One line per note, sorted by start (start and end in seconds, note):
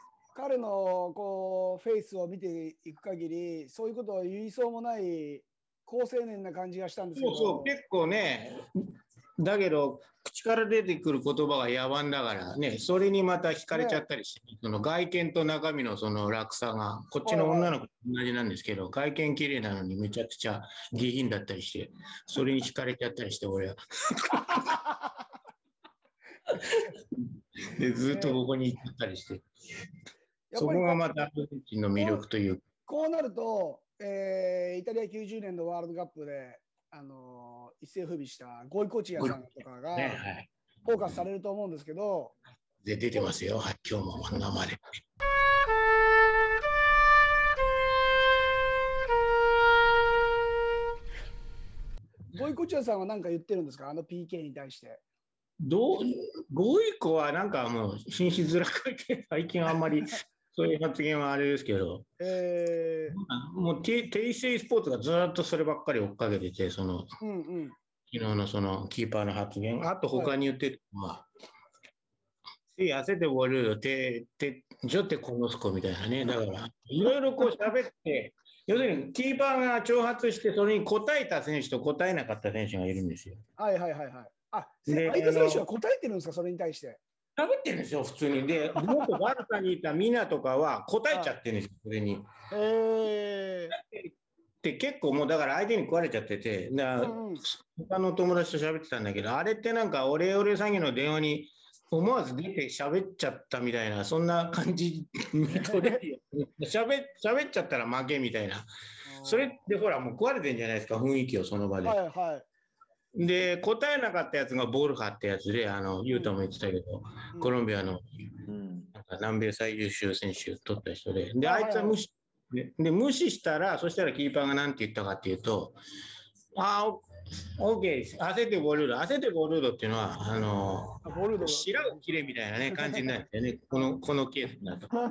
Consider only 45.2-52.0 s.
45.20 45.67 C#5
45.67 46.61 A4
46.62 47.56 D5
47.57 49.08 C5
49.08 50.97 A#4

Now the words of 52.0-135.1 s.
ゴイコチアさんは何か言ってるんですか、あの PK に対して。どう、ゴイコはなんかもう紳士面書いて、最近あんまりそういう発言はあれですけど、えもうテテイセイスポーツがずっとそればっかり追っかけてて、そのーうんうん。昨日のそのキーパーの発言、あと他に言ってるのは、Sí, hace te boludo, te, te, yo te conozco みたいなね。だから、いろいろこう喋って、要するにキーパーが挑発して、それに答えた選手と答えなかった選手がいるんですよ。はいはいはいはい。あ、で相手選手は答えてるんですか、それに対して？喋ってるんですよ、普通に。で、 元バルカにいたミナとかは答えちゃってるんですよ、それに。へえ。で、結構もうだから相手に食われちゃってて、だか他の友達と喋ってたんだけど、あれってなんかオレオレ詐欺の電話に思わず出て喋っちゃったみたいな、そんな感じに取れるよ。喋喋っちゃったら負けみたいな。それってほらもう壊れてんじゃないですか、雰囲気をその場で。はいはい。で、答えなかったやつがボールハってやつで、あの、ユータも言ってたけど、うんコロンビアのうん。なんか南米最優秀選手取った人で、で、はいはいあいつは無視、でで無視したら、そしたらキーパーが何て言ったかっていうと、ああ、オッケー、焦ってボルード、焦ってボルードっていうのは、あの、あボルド白を切れみたいなね、感じになるんだよね、この、このケースだと。